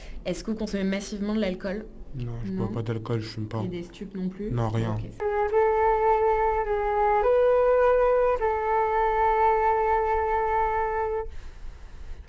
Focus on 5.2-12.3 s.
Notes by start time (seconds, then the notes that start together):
5.20 G#4
5.51 A4
6.65 G#4
7.22 B4
8.39 A4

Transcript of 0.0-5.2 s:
Est-ce que vous consommez massivement de l'alcool? Non, je Non. bois pas d'alcool, je fume pas. et des stupes non plus? Non, rien.